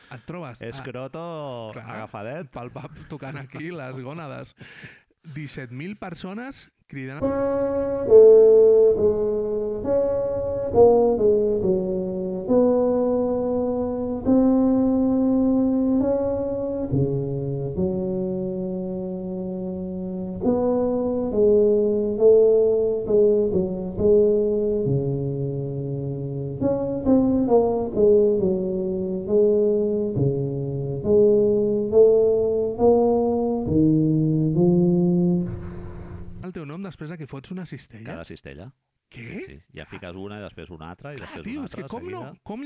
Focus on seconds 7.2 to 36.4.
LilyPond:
\new Staff \with { instrumentName = "tuba" } { \time 4/4 \tempo 4 = 68 cis'4 a4 gis4 cis'4 | ais8 gis8 fis4 b2 | c'2 cis'4 cis4 | fis2. b4 |
gis4 a4 gis8 fis8 gis4 | cis2 cis'8 c'8 ais8 gis8 | fis4 gis4 cis4 gis4 | a4 ais4 dis4 f4 | }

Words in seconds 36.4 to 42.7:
el teu nom després de que fots una cistella. Cada cistella. Què? Sí, sí. Ja fiques una i després una altra i Clar, després tio, una és que altra com, no, com